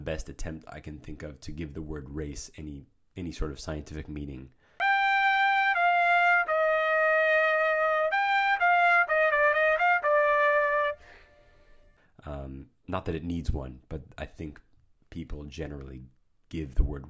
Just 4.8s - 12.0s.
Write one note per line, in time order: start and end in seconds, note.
4.80 5.74 G5
5.74 6.45 F5
6.47 8.11 D#5
8.11 8.58 G5
8.59 9.06 F5
9.08 9.31 D#5
9.31 9.54 D5
9.54 9.77 D#5
9.78 10.02 F5
10.02 10.97 D5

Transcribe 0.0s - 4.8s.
best attempt I can think of to give the word race any any sort of scientific meaning.